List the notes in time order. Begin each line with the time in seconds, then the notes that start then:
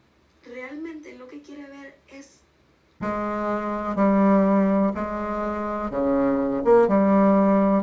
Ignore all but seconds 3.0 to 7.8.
3.01 G#3
3.95 G3
4.94 G#3
5.90 C#3
6.64 A#3
6.88 G3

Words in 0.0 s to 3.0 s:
realmente lo que quiere ver es